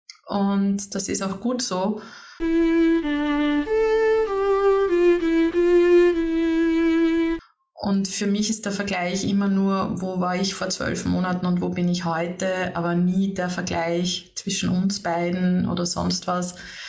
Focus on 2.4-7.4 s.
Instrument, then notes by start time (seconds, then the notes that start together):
viola
2.40 E4
3.02 D4
3.66 A4
4.26 G4
4.88 F4
5.20 E4
5.53 F4
6.14 E4